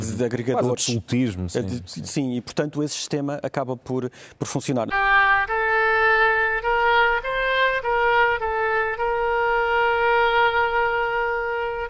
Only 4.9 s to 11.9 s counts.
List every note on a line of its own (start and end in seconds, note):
4.90 5.47 G4
5.47 6.62 A4
6.62 7.21 A#4
7.23 7.82 C5
7.83 8.40 A#4
8.40 8.98 A4
8.98 11.89 A#4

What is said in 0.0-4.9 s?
De, de agregadores. absolutismo, sim, sim. sim, e portanto esse sistema acaba por, por funcionar.